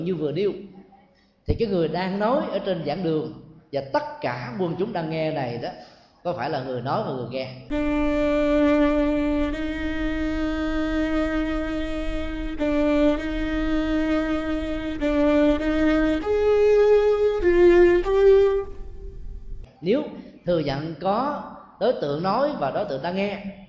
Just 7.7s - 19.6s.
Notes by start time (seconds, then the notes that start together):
7.70 D4
9.52 D#4
12.58 D4
13.17 D#4
14.99 D4
15.59 D#4
16.22 G#4
17.42 F4
18.04 G4